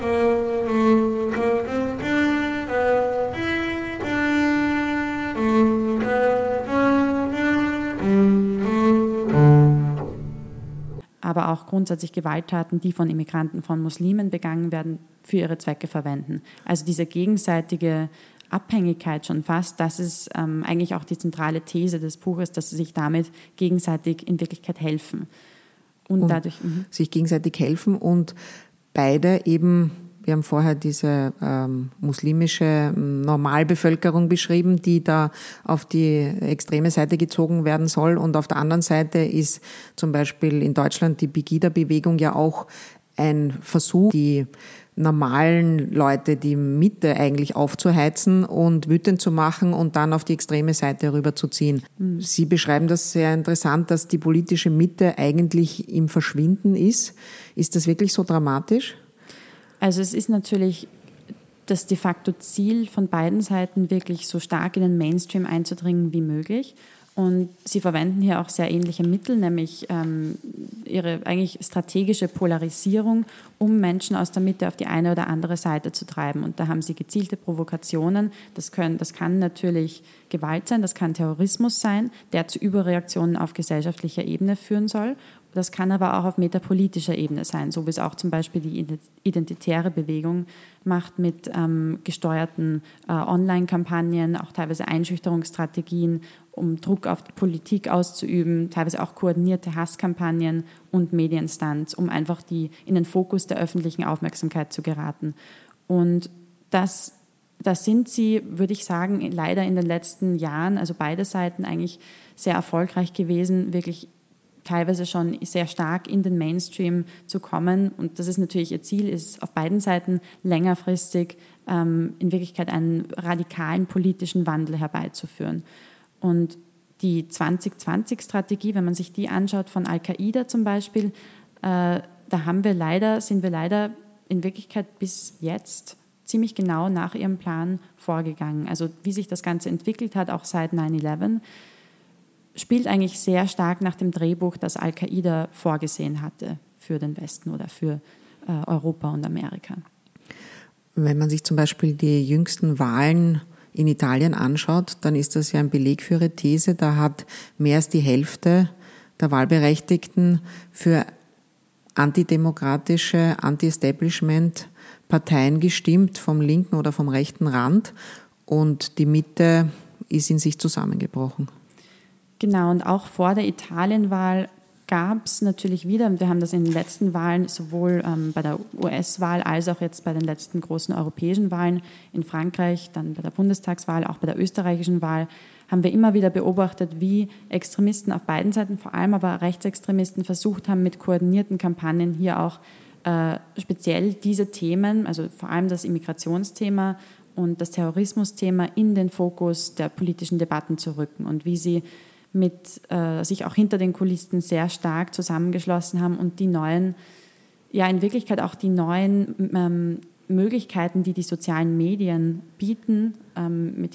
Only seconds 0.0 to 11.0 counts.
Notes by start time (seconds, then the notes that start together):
0.00 A#3
0.67 A3
1.35 A#3
1.66 C4
2.02 D4
2.67 B3
3.33 E4
4.03 D4
5.35 A3
6.02 B3
6.66 C#4
7.32 D4
8.00 G3
8.65 A3
9.32 D3